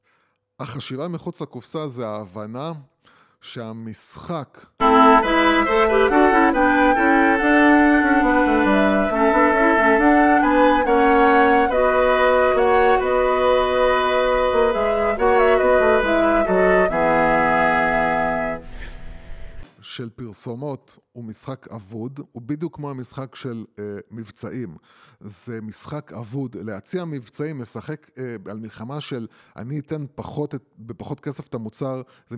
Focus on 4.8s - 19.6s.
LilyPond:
<<
  \new Staff \with { instrumentName = "flute" } { \time 4/4 \tempo 4 = 139 a'4 e''2 fis''4 | g''2 fis''2~ | fis''4 e''2. | fis''4 gis''4 fis''2 |
dis''2 fis''4 dis''4~ | dis''2. e''4 | fis''8 e''8 dis''4 e''4 dis''4 | e''1 | }
  \new Staff \with { instrumentName = "oboe" } { \time 4/4 e'4 b'4 c''8 b'8 a'4 | b'4 a'2. | b'2 a'2~ | a'4 b'4 cis''2 |
b'2 cis''4 b'4~ | b'1 | cis''4 b'2 a'4 | gis'1 | }
  \new Staff \with { instrumentName = "clarinet" } { \time 4/4 c'4 e'4 a'8 g'8 fis'8 e'8 | d'4 e'4 d'2~ | d'2 cis'8 d'8 e'8 cis'8 | d'2 cis'2 |
fis'1~ | fis'2. gis'4 | fis'2 e'4 fis'4 | b1 | }
  \new Staff \with { instrumentName = "bassoon" } { \time 4/4 a4 gis4 a4 d'8 cis'8 | b4 cis'4 d'4. cis'8 | b8 a8 g4 a8 b8 cis'8 a8 | d'4 b4 ais2 |
b2 ais4 b4~ | b2~ b8 ais8 gis4 | ais4 b8 a8 gis4 fis4 | e1 | }
>>